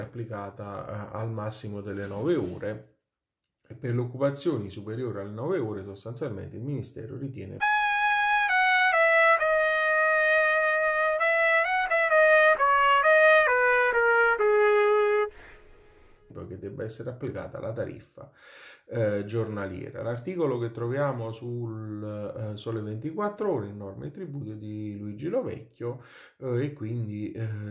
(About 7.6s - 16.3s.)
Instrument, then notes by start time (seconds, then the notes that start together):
trumpet
7.60 G#5
8.49 F#5
8.92 E5
9.39 D#5
11.19 E5
11.64 F#5
11.90 E5
12.10 D#5
12.58 C#5
13.03 D#5
13.47 B4
13.92 A#4
14.39 G#4